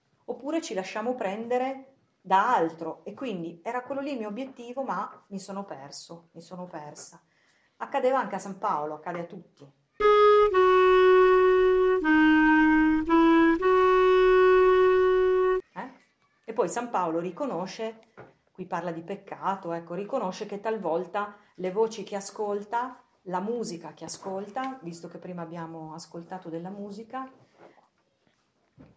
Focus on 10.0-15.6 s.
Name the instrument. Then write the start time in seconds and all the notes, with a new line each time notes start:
clarinet
10.00 G#4
10.50 F#4
12.01 D#4
13.06 E4
13.59 F#4